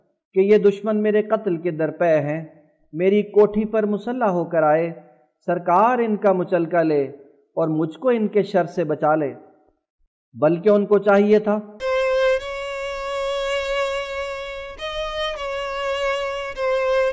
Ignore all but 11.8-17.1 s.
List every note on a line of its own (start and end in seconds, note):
11.80 12.39 C5
12.39 14.77 C#5
14.78 15.36 D#5
15.36 16.55 C#5
16.55 17.13 C5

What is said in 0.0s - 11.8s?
کہ یہ دشمن میرے قتل کے درپے ہیں۔ میری کوٹھی پر مسلح ہو کر آئے۔ سرکار ان کا مچلکا لے اور مجھ کو ان کے شر سے بچا لے۔ بلکہ ان کو چاہیے تھا